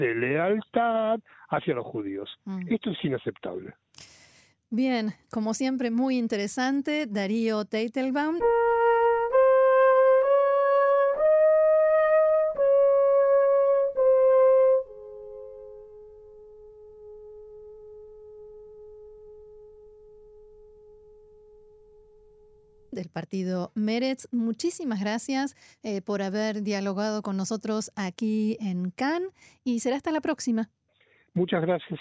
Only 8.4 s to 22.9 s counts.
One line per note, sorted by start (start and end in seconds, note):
8.40 9.31 A#4
9.31 10.22 C5
10.22 11.14 C#5
11.17 12.55 D#5
12.55 13.94 C#5
13.95 14.86 C5
14.86 22.93 G#4